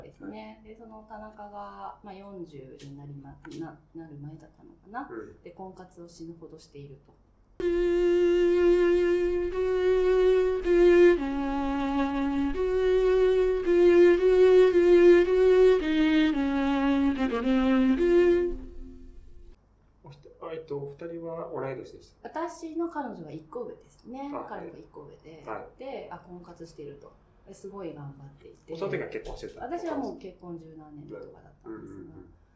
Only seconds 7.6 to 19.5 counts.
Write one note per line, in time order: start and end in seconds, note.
7.60 9.51 F4
9.51 10.60 F#4
10.64 11.17 F4
11.17 12.53 C#4
12.54 13.63 F#4
13.65 14.18 F4
14.18 14.71 F#4
14.71 15.25 F4
15.25 15.80 F#4
15.80 16.33 D#4
16.33 17.15 C#4
17.16 17.30 C4
17.30 17.42 A#3
17.42 17.97 C4
17.97 18.51 F4